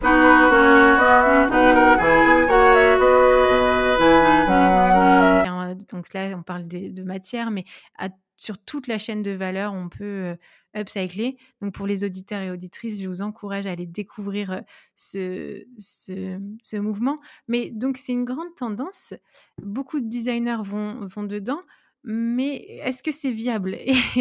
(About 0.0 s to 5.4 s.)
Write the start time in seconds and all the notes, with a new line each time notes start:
0.01 B3 D#4 F#4 B4
0.49 A#3 C#4 C#5
0.96 B3 D#5
1.21 C#4 E5
1.48 B2 D#4 B4 F#5
1.74 A#4
1.97 E3 E4 G#4 G#5
2.24 B3
2.47 A#3 F#4 C#5 F#5
2.74 E5
2.98 B3 B4 D#5
3.48 B2
3.96 E3 E4 G#5
4.20 D#4
4.46 F#3 C#4 F#5
4.72 B3
4.93 C#4 A#4
5.21 E5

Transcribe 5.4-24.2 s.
Hein. Donc là, on parle de, de matière, mais à sur toute la chaîne de valeur, on peut euh, upcycler. Donc pour les auditeurs et auditrices, je vous encourage à aller découvrir euh, ce, ce, mouvement. Mais donc c'est une grande tendance. Beaucoup de designers vont, vont dedans. Mais est-ce que c'est viable?